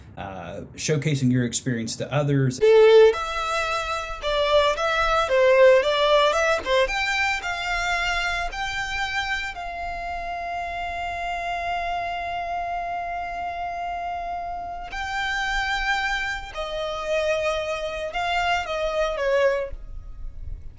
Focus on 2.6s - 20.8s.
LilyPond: \new Staff \with { instrumentName = "violin" } { \time 4/4 \tempo 4 = 112 a'4 e''2 d''4 | e''4 c''4 d''4 e''8 c''8 | g''4 f''2 g''4~ | g''4 f''2.~ |
f''1~ | f''2. g''4~ | g''2 dis''2~ | dis''4 f''4 dis''4 cis''4 | }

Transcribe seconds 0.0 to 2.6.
uh, showcasing your experience to others?